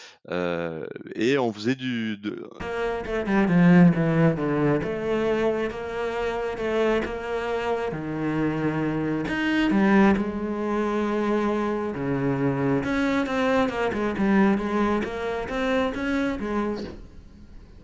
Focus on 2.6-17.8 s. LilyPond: \new Staff \with { instrumentName = "cello" } { \time 4/4 \tempo 4 = 135 ais4 a8 g8 f4 e4 | d4 a2 ais4~ | ais4 a4 ais2 | dis2. dis'4 |
g4 gis2.~ | gis4 cis2 cis'4 | c'4 ais8 gis8 g4 gis4 | ais4 c'4 cis'4 gis4 | }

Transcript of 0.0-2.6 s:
Euh, et on faisait du... De...